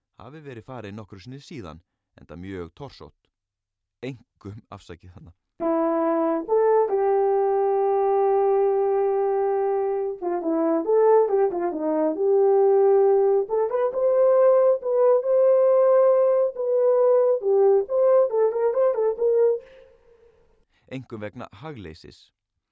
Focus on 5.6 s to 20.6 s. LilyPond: \new Staff \with { instrumentName = "horn" } { \time 4/4 \tempo 4 = 137 e'2 a'4 g'4~ | g'1~ | g'2~ g'8 f'8 e'4 | a'4 g'8 f'8 dis'4 g'4~ |
g'2 a'8 b'8 c''4~ | c''4 b'4 c''2~ | c''4 b'2 g'4 | c''4 a'8 ais'8 c''8 a'8 ais'4 | }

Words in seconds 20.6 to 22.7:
engum vegna hagleysis.